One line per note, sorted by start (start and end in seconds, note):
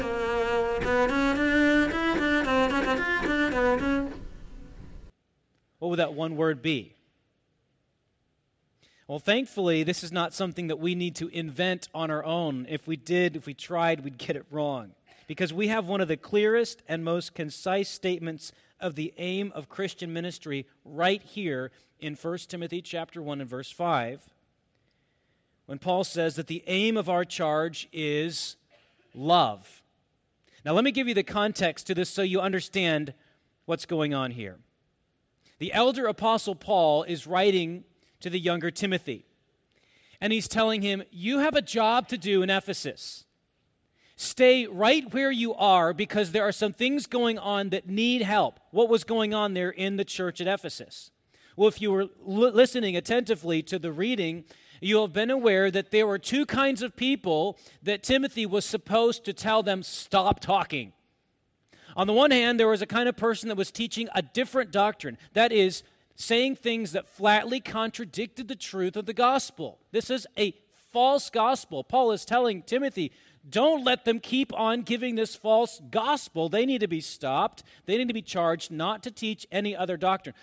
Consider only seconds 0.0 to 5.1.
0.00 0.81 A#3
0.84 1.09 B3
1.09 1.36 C#4
1.36 1.90 D4
1.91 2.18 E4
2.18 2.45 D4
2.45 2.70 C4
2.70 2.84 C#4
2.85 2.97 C4
2.97 3.24 F4
3.26 3.52 D4
3.52 3.79 B3
3.79 4.06 C#4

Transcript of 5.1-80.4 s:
what would that one word be? Well, thankfully, this is not something that we need to invent on our own. If we did, if we tried, we'd get it wrong. Because we have one of the clearest and most concise statements of the aim of Christian ministry right here in 1 Timothy chapter 1 and verse 5. When Paul says that the aim of our charge is love. Now, let me give you the context to this so you understand what's going on here. The elder apostle Paul is writing to the younger Timothy. And he's telling him, You have a job to do in Ephesus. Stay right where you are because there are some things going on that need help. What was going on there in the church at Ephesus? Well, if you were listening attentively to the reading, you have been aware that there were two kinds of people that Timothy was supposed to tell them stop talking. On the one hand, there was a kind of person that was teaching a different doctrine. That is, saying things that flatly contradicted the truth of the gospel. This is a false gospel. Paul is telling Timothy, don't let them keep on giving this false gospel. They need to be stopped. They need to be charged not to teach any other doctrine.